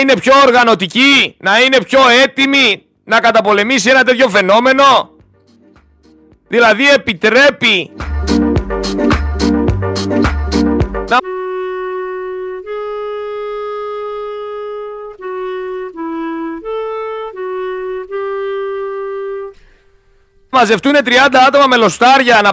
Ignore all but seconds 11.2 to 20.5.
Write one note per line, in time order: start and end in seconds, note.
11.20 12.63 F#4
12.63 15.16 G#4
15.18 15.91 F#4
15.93 16.61 E4
16.61 17.33 A4
17.33 18.05 F#4
18.08 19.53 G4